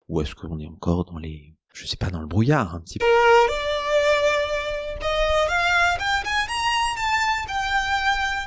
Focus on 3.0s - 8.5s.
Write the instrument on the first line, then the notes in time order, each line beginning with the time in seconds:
violin
3.00 A#4
3.48 D5
5.01 D#5
5.48 F5
5.99 G5
6.24 G#5
6.47 A#5
6.96 A5
7.48 G5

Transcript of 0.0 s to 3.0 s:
Ou est-ce qu'on est encore dans les je sais pas dans le brouillard un petit